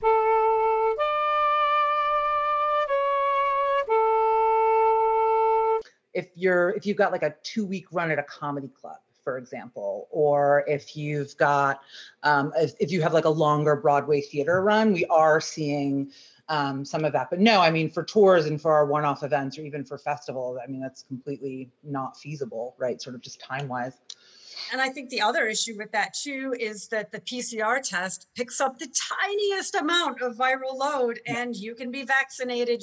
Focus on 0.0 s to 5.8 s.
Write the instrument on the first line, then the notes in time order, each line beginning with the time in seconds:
saxophone
0.01 A4
0.96 D5
2.86 C#5
3.87 A4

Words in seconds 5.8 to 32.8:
if you're if you've got like a two week run at a comedy club, for example, or if you've got um, if, if you have like a longer Broadway theater run, we are seeing um, some of that. But no, I mean, for tours and for our one off events or even for festivals, I mean, that's completely not feasible, right? Sort of just time wise. And I think the other issue with that too is that the PCR test picks up the tiniest amount of viral load and you can be vaccinated.